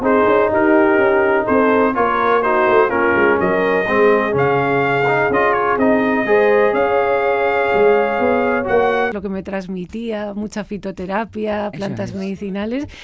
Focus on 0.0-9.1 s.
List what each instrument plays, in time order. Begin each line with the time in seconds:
0.00 tuba C4, trombone D#4, horn G#4, trumpet C5
0.26 tuba C#4
0.49 tuba D#4, horn G4, trumpet A#4
0.97 tuba C#4
1.44 tuba C4, horn A4, trumpet C5
1.94 tuba A#3, trombone F4, horn A#4, trumpet C#5
2.42 trombone D#4, horn F#4, trumpet C5
2.67 tuba A3
2.89 tuba A#3, trombone C#4, horn F4, trumpet A#4
3.15 tuba G#3
3.38 tuba F#3, horn A#4, trumpet D#5
3.87 tuba G#3, trombone C4, horn G#4
4.31 tuba C#3, trombone C#4, trumpet F5
5.07 trombone D#4
5.29 tuba C#4, trombone F4, trumpet D#5
5.53 trumpet C#5
5.77 tuba C4, trombone D#4, trumpet D#5
6.25 tuba G#3, trombone G#4, horn C5
6.73 tuba C#4, horn C#5, trumpet F5
7.74 tuba G#3
8.19 tuba B3
8.63 tuba A#3, trombone F#4, trumpet F#5